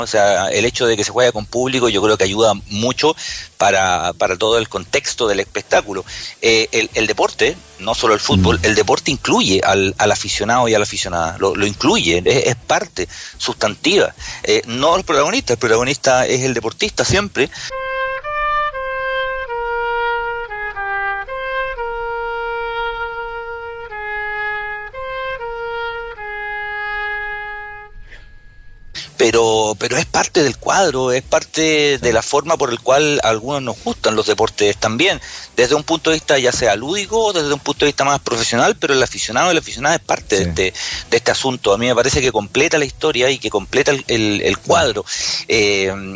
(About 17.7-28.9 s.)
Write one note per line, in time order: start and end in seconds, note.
17.70 18.20 C5
18.23 18.72 D5
18.72 19.47 C5
19.47 20.48 A#4
20.48 20.73 G#4
20.74 21.25 G4
21.27 21.76 C5
21.76 23.89 A#4
23.89 24.90 G#4
24.93 25.39 C5
25.39 26.14 A#4
26.16 27.93 G#4